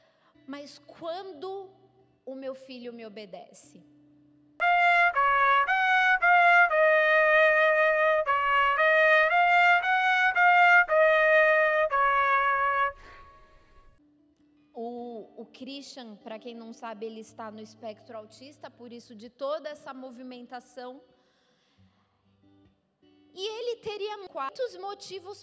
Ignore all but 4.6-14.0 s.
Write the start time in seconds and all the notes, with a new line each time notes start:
4.60 F5
5.14 C#5
5.67 F#5
6.21 F5
6.69 D#5
8.25 C#5
8.77 D#5
9.29 F5
9.82 F#5
10.34 F5
10.88 D#5
11.90 C#5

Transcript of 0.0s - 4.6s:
mas quando o meu filho me obedece.